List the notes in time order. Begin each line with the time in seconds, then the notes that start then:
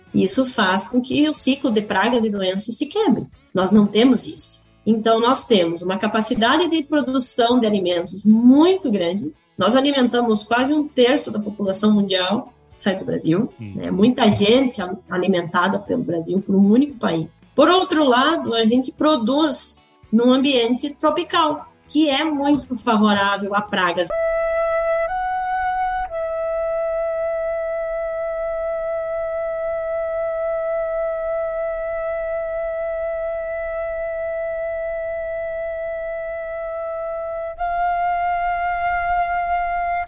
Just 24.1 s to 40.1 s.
24.10 E5
25.07 F#5
26.08 E5
37.56 F5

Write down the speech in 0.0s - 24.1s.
Isso faz com que o ciclo de pragas e doenças se quebre. Nós não temos isso. Então, nós temos uma capacidade de produção de alimentos muito grande. Nós alimentamos quase um terço da população mundial sai do Brasil. Hum. Né? Muita gente alimentada pelo Brasil, por um único país. Por outro lado, a gente produz num ambiente tropical, que é muito favorável a pragas